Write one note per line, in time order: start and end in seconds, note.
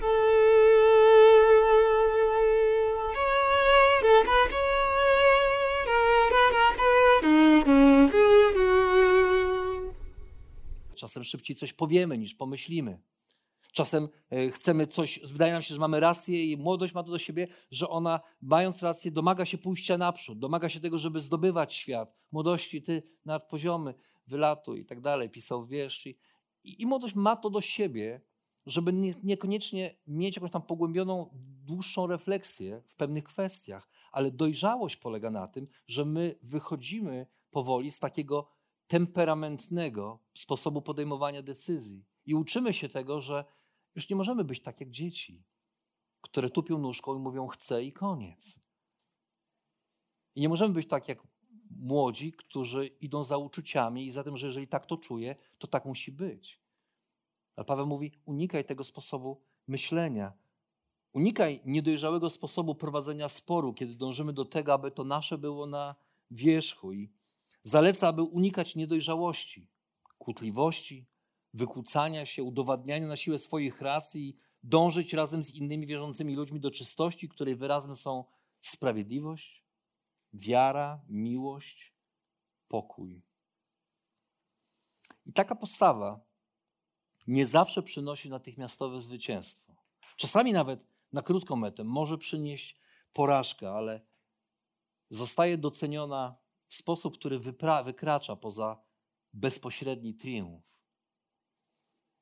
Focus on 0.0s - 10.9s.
0.00 3.14 A4
3.14 4.02 C#5
4.02 4.24 A4
4.26 4.49 B4
4.51 5.86 C#5
5.86 6.31 A#4
6.31 6.51 B4
6.51 6.74 A#4
6.78 7.22 B4
7.22 7.65 D#4
7.65 8.10 C#4
8.11 8.54 G#4
8.54 9.90 F#4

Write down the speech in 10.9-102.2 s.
Czasem szybciej coś powiemy niż pomyślimy. Czasem e, chcemy coś, wydaje nam się, że mamy rację i młodość ma to do siebie, że ona, mając rację, domaga się pójścia naprzód, domaga się tego, żeby zdobywać świat. Młodości, ty nad poziomy, wylatuj i tak dalej, pisał wiersz. I, i, młodość ma to do siebie, żeby nie, niekoniecznie mieć jakąś tam pogłębioną, dłuższą refleksję w pewnych kwestiach, ale dojrzałość polega na tym, że my wychodzimy powoli z takiego temperamentnego sposobu podejmowania decyzji i uczymy się tego, że już nie możemy być tak jak dzieci, które tupią nóżką i mówią chcę i koniec. I nie możemy być tak jak młodzi, którzy idą za uczuciami i za tym, że jeżeli tak to czuję, to tak musi być. Ale Paweł mówi: unikaj tego sposobu myślenia. Unikaj niedojrzałego sposobu prowadzenia sporu, kiedy dążymy do tego, aby to nasze było na wierzchu. I zaleca, aby unikać niedojrzałości, kłótliwości, wykłócania się, udowadniania na siłę swoich racji, dążyć razem z innymi wierzącymi ludźmi do czystości, której wyrazem są sprawiedliwość, wiara, miłość, pokój. I taka postawa nie zawsze przynosi natychmiastowe zwycięstwo. Czasami nawet na krótką metę może przynieść porażkę, ale zostaje doceniona w sposób, który wykracza poza bezpośredni triumf.